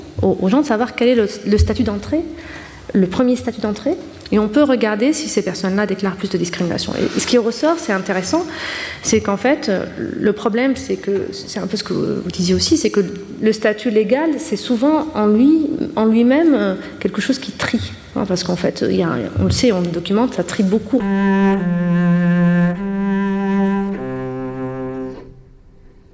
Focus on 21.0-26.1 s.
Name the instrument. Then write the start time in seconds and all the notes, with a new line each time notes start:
cello
21.00 G3
21.57 F3
22.75 G3
23.96 C3